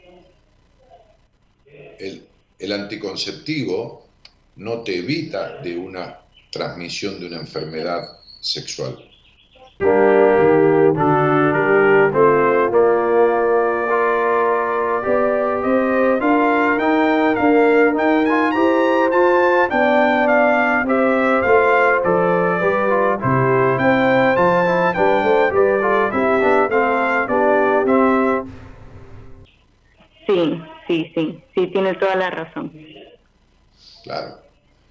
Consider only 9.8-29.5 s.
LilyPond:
<<
  \new Staff \with { instrumentName = "trumpet" } { \time 4/4 \tempo 4 = 103 g'2 a'4 ais'4 | c''4 d''2.~ | d''2 dis''4 f''4 | g''4 f''4 g''8 gis''8 ais''4 |
a''4 g''4 f''4 e''4 | f''4 d''2 c''4 | g''4 a''4 g''4 d''4 | e''4 f''4 d''4 e''4 | }
  \new Staff \with { instrumentName = "horn" } { \time 4/4 d'4 g'4 fis'4 g'4 | f'2. ais'4~ | ais'4 d''4 c''4 ais'4~ | ais'2. c''4~ |
c''4 d''2 c''4~ | c''2 b'4 g'4 | c''2 b'8 c''8 b'8 a'8 | g'4 a'4 g'2 | }
  \new Staff \with { instrumentName = "trombone" } { \time 4/4 ais2 d'2 | c'4 ais2 f'4~ | f'4 g'2 f'4 | dis'4 ais4 dis'8 f'8 g'4 |
f'4 d'2 g'4 | f'4 a'4 g'8 f'8 e'4~ | e'4 f'8 e'8 d'4 g'8 f'8 | e'8 d'8 c'4 d'4 c'4 | }
  \new Staff \with { instrumentName = "tuba" } { \time 4/4 g4 dis4 d4 g4 | a4 ais2.~ | ais4 b4 c'4 d'4 | dis'4 d'4 dis'4 e'4 |
f'4 b2 c'4 | a4 f4 g4 c4 | c'4 f4 g8 a8 g4 | c'8 b8 a4 b4 c'4 | }
>>